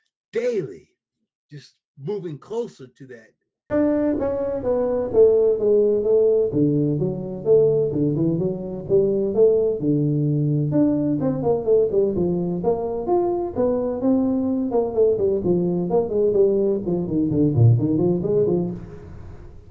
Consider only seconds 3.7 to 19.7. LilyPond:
\new Staff \with { instrumentName = "tuba" } { \time 4/4 \tempo 4 = 128 d'4 cis'4 b4 a4 | gis4 a4 d4 fis4 | a4 d8 e8 fis4 g4 | a4 d2 d'4 |
c'8 ais8 a8 g8 f4 ais4 | f'4 b4 c'4. ais8 | a8 g8 f4 ais8 gis8 g4 | f8 dis8 d8 ais,8 dis8 f8 gis8 f8 | }